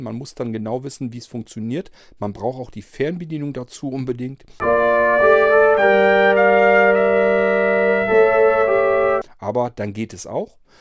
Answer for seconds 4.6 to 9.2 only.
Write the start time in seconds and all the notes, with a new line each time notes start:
4.60 A#3 F4 D5
5.20 A3 G4
5.50 A4
5.76 G3 A#4 G5
6.36 F5
6.94 E5
8.07 A3 A4 C#5
8.66 G4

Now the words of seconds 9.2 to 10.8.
aber dann geht es auch.